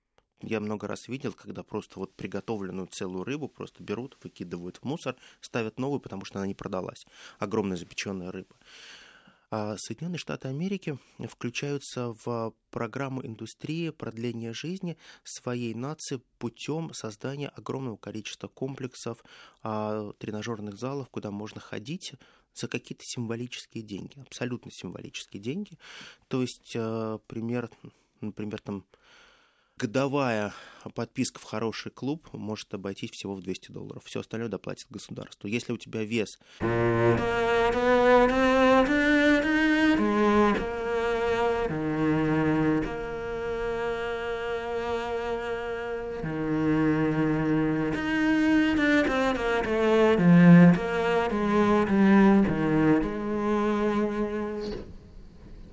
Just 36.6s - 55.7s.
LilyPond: \new Staff \with { instrumentName = "cello" } { \time 4/4 \tempo 4 = 106 ais,4 ais4 b4 c'4 | d'4 dis'4 gis4 ais4~ | ais4 dis2 ais4~ | ais1~ |
ais4 dis2. | dis'4. d'8 c'8 ais8 a4 | f4 ais4 gis4 g4 | dis4 gis2. | }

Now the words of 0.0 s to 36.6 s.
Я много раз видел, когда просто вот приготовленную целую рыбу просто берут, выкидывают в мусор, ставят новую, потому что она не продалась. Огромная запеченная рыба. А Соединенные Штаты Америки включаются в программу индустрии продления жизни своей нации путем создания огромного количества комплексов, а, тренажерных залов, куда можно ходить за какие-то символические деньги, абсолютно символические деньги. То есть, а, пример, например, там годовая подписка в хороший клуб может обойтись всего в 200 долларов. Все остальное доплатит государство. Если у тебя вес